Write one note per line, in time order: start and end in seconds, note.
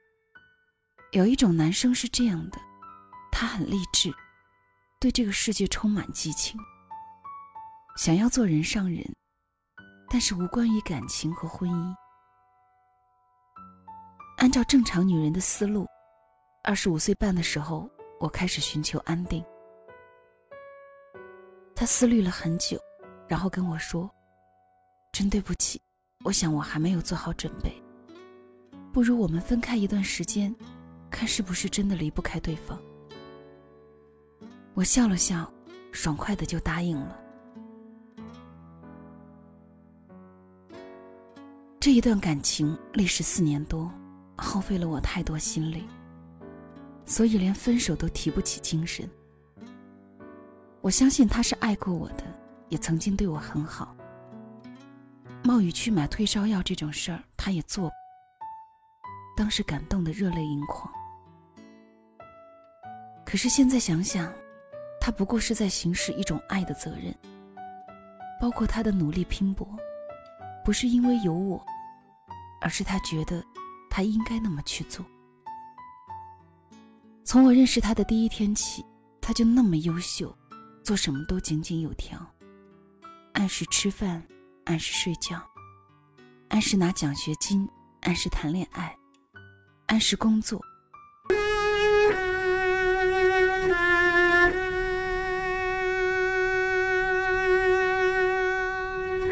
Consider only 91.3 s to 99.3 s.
91.30 92.10 G#4
92.11 93.70 F#4
93.70 94.50 F4
94.50 99.30 F#4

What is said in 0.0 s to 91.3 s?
有一种男生是这样的，他很励志，对这个世界充满激情。想要做人上人，但是无关于感情和婚姻。按照正常女人的思路，二十五岁半的时候，我开始寻求安定。他思虑了很久，然后跟我说：“真对不起，我想我还没有做好准备。不如我们分开一段时间，看是不是真的离不开对方。”我笑了笑，爽快的就答应了。这一段感情历时四年多，耗费了我太多心力，所以连分手都提不起精神。我相信他是爱过我的，也曾经对我很好。冒雨去买退烧药这种事儿，他也做。当时感动的热泪盈眶。可是现在想想，他不过是在行使一种爱的责任，包括他的努力拼搏，不是因为有我。而是他觉得，他应该那么去做。从我认识他的第一天起，他就那么优秀，做什么都井井有条，按时吃饭，按时睡觉，按时拿奖学金，按时谈恋爱，按时工作，